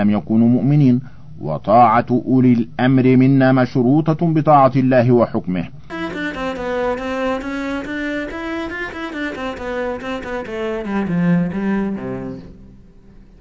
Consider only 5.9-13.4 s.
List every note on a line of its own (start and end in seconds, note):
5.90 6.12 E4
6.13 6.34 D4
6.34 6.56 C4
6.56 6.98 B3
6.98 7.41 C4
7.41 7.84 C#4
7.85 8.28 D4
8.31 8.70 E4
8.70 8.91 F4
8.92 9.13 E4
9.13 9.34 D4
9.35 9.57 C4
9.57 10.00 B3
10.01 10.22 C4
10.23 10.45 B3
10.46 10.85 A3
10.85 11.06 G3
11.08 11.51 F3
11.52 11.95 G3
11.95 12.38 C3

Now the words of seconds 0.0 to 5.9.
لم يكونوا مؤمنين. وطاعة أولي الأمر منا مشروطة بطاعة الله وحكمه.